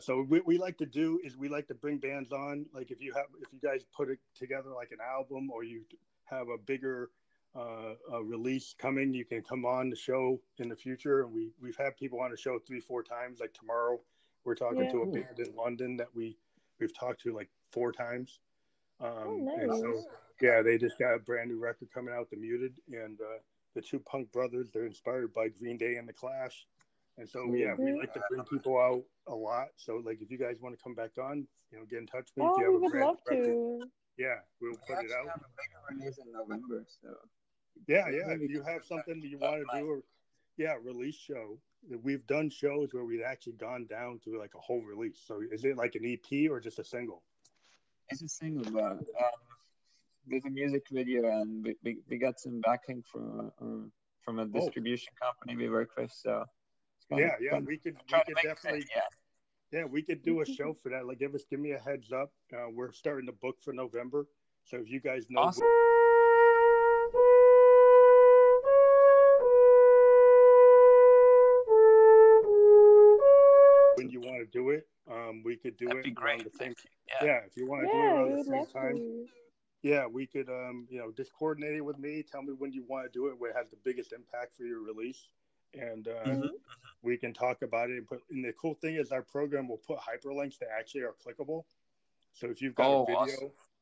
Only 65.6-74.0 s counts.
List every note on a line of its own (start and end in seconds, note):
65.60 67.11 A#4
67.14 68.63 B4
68.63 69.39 C#5
69.40 71.67 B4
71.67 72.43 A4
72.44 73.18 G#4
73.18 73.94 C#5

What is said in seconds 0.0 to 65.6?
So what we like to do is we like to bring bands on. Like if you have, if you guys put it together like an album, or you have a bigger uh, a release coming, you can come on the show in the future. And we we've had people on the show three, four times. Like tomorrow, we're talking Yeah. to a band in London that we we've talked to like four times. Um, Oh, and so nice. yeah, they just got a brand new record coming out, The Muted, and uh, the two punk brothers. They're inspired by Green Day and The Clash, and so yeah, we like to bring people out a lot. So like, if you guys want to come back on, you know, get in touch with me. if Oh, you have we a would love new to. Yeah, we'll We put it actually out. have a bigger release in November, so Yeah, yeah. Maybe If you have something that you want to do, or yeah, release show. We've done shows where we've actually gone down to like a whole release. So is it like an EP or just a single? it's a single, but um, there's a music video, and we, we, we got some backing from uh, from a distribution company we work with. So it's kinda- Yeah, yeah. kinda We could, we try could definitely. fit, yeah. Yeah, we could do a show for that. Like, give us, give me a heads up. Uh, we're starting to book for November, so if you guys know Awesome.